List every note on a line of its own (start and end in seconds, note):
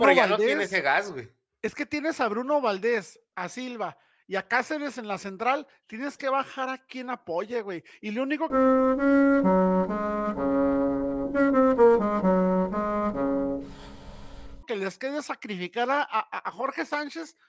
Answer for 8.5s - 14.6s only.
8.50 8.96 C4
8.96 9.42 C#4
9.43 9.87 F#3
9.87 10.34 G#3
10.35 11.28 C#3
11.33 11.52 C#4
11.52 11.75 C4
11.77 11.98 A#3
11.98 12.21 G#3
12.21 12.68 F#3
12.71 13.12 G#3
13.12 13.59 C#3